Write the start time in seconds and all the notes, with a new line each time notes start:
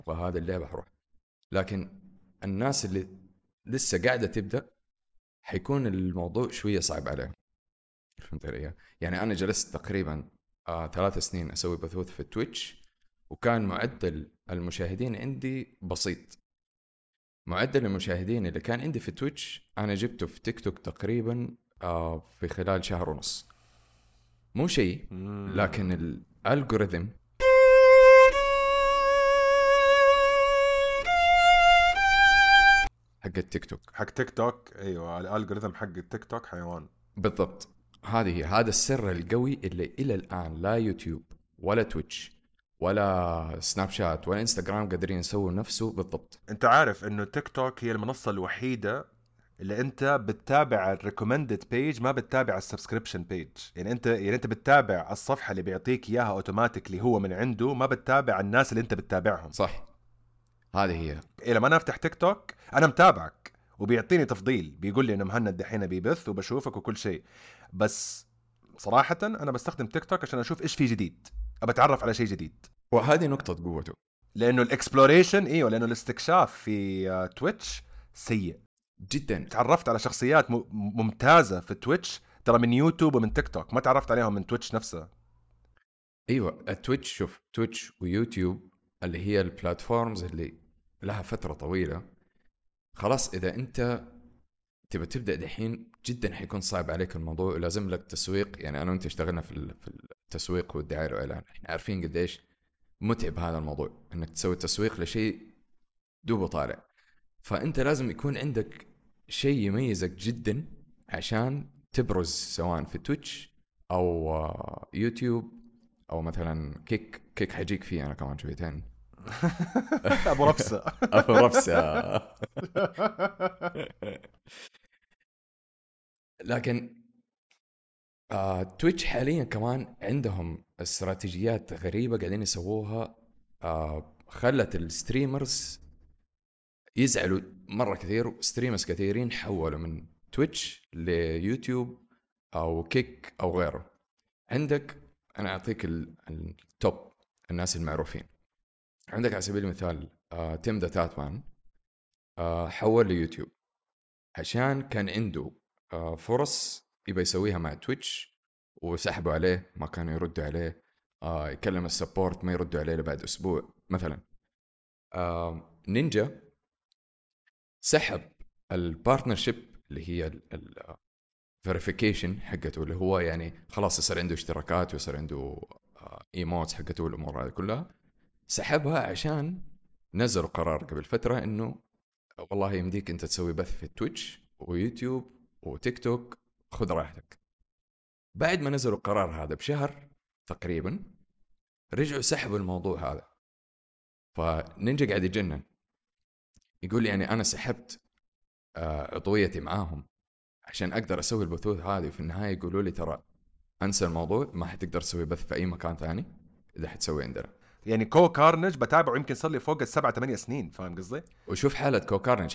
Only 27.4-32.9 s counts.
27.40 C5
28.32 C#5
31.05 F5
31.95 G5